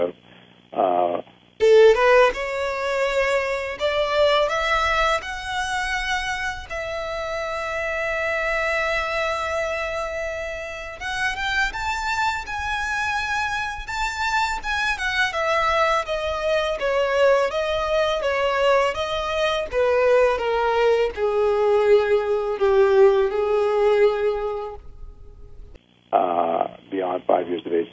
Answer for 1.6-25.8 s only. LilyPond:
\new Staff \with { instrumentName = "violin" } { \time 4/4 \tempo 4 = 83 a'8 b'8 cis''2 d''4 | e''4 fis''2 e''4~ | e''1~ | e''4 fis''8 g''8 a''4 gis''4~ |
gis''4 a''4 gis''8 fis''8 e''4 | dis''4 cis''4 dis''4 cis''4 | dis''4 b'4 ais'4 gis'4~ | gis'4 g'4 gis'2 | }